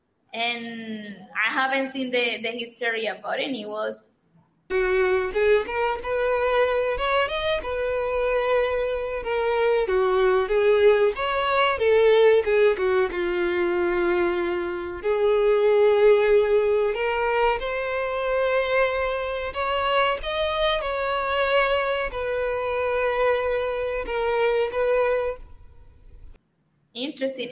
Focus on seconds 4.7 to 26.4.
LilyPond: \new Staff \with { instrumentName = "violin" } { \time 4/4 \tempo 4 = 93 fis'4 gis'8 ais'8 b'4. cis''8 | dis''8 b'2~ b'8 ais'4 | fis'4 gis'4 cis''4 a'4 | gis'8 fis'8 f'2. |
gis'2. ais'4 | c''2. cis''4 | dis''4 cis''2 b'4~ | b'2 ais'4 b'4 | }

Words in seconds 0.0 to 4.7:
And I haven't seen the, the history about it. And it was